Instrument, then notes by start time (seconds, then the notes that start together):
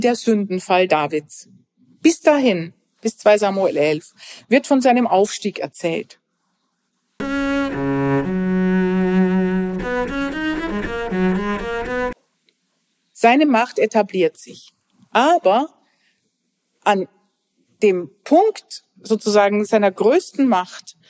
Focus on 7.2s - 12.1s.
cello
7.20 C#4
7.74 C#3
8.24 F#3
9.82 B3
10.08 C#4
10.32 D#4
10.59 E4
10.70 G#3
10.85 A#3
11.10 F#3
11.35 G#3
11.59 A#3
11.86 B3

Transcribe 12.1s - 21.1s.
Seine Macht etabliert sich. Aber an dem Punkt sozusagen seiner größten Macht,